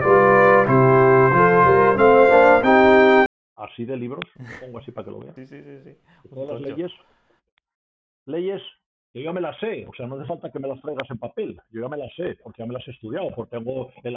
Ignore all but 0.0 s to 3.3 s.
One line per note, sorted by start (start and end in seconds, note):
0.00 0.67 G3
0.00 0.65 F4
0.00 0.66 B4
0.00 0.65 D5
0.65 1.31 C3
0.65 1.30 E4
0.65 1.32 G4
0.65 1.97 C5
1.31 1.64 F3
1.31 1.95 F4
1.31 1.65 A4
1.64 1.97 G3
1.64 1.98 A#4
1.95 2.30 A3
1.95 2.28 C4
1.95 2.62 C5
1.95 2.63 F5
2.28 2.62 A#3
2.28 2.61 D4
2.62 3.26 C4
2.62 3.26 D#4
2.62 3.26 G4
2.62 3.26 G5